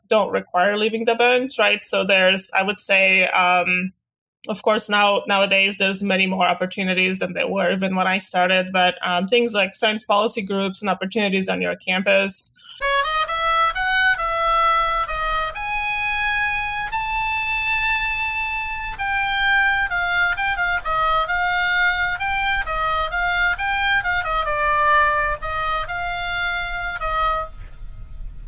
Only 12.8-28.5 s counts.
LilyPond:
\new Staff \with { instrumentName = "oboe" } { \time 4/4 \tempo 4 = 131 cis''8 dis''8 e''4 fis''4 e''4~ | e''4 dis''4 gis''2~ | gis''4 a''2.~ | a''4. g''2 f''8~ |
f''8 g''8 f''8 dis''4 f''4.~ | f''8 g''4 dis''4 f''4 g''8~ | g''8 f''8 dis''8 d''2 dis''8~ | dis''8 f''2~ f''8 dis''4 | }